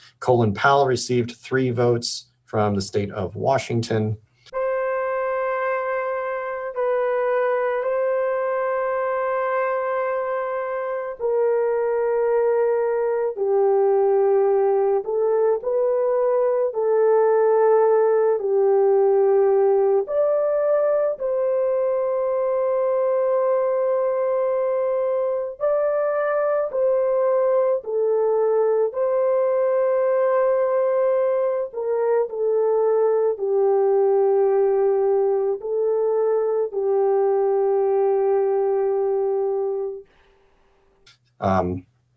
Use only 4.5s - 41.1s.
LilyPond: \new Staff \with { instrumentName = "horn" } { \time 4/4 \tempo 4 = 54 c''2 b'4 c''4~ | c''2 ais'2 | g'4. a'8 b'4 a'4~ | a'8 g'4. d''4 c''4~ |
c''2. d''4 | c''4 a'4 c''2~ | c''8 ais'8 a'4 g'2 | a'4 g'2. | }